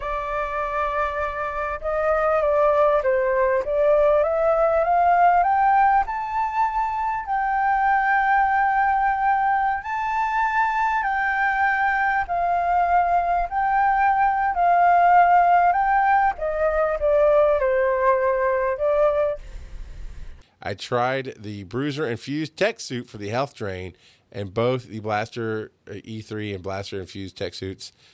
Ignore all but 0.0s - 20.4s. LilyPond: \new Staff \with { instrumentName = "flute" } { \time 4/4 \tempo 4 = 99 d''2. dis''4 | d''4 c''4 d''4 e''4 | f''4 g''4 a''2 | g''1~ |
g''16 a''2 g''4.~ g''16~ | g''16 f''2 g''4.~ g''16 | f''2 g''4 dis''4 | d''4 c''2 d''4 | }